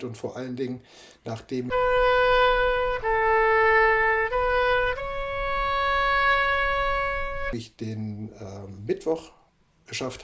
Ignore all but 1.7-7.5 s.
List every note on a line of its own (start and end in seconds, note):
1.70 2.99 B4
3.02 4.31 A4
4.31 4.95 B4
4.96 7.53 C#5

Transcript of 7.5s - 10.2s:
ich den äh, Mittwoch geschafft